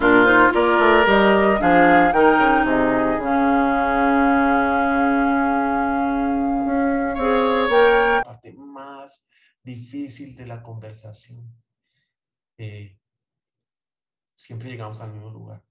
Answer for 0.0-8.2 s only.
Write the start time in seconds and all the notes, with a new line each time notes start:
0.00 A#2 D4 F4 A#4
0.24 D#4 C5
0.50 A#3 F4 A#4 D5
0.79 A3
1.04 G3 G4 D#5
1.58 F3 D4 G#4 F5
2.12 D#3 D#4 A#4 G5
2.38 C#3
2.63 C3 G#4 D#5
3.18 C#3 C#4 F5
6.65 C#4
7.14 C4 G#4 C#5
7.68 A#3 A#4 G5